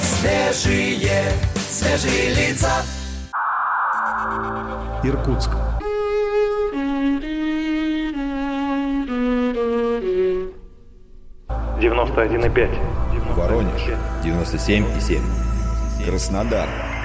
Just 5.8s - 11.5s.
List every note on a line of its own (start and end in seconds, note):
5.80 6.72 G#4
6.72 7.19 C#4
7.22 8.13 D#4
8.13 9.07 C#4
9.08 9.54 B3
9.54 10.01 A#3
10.01 10.48 F#3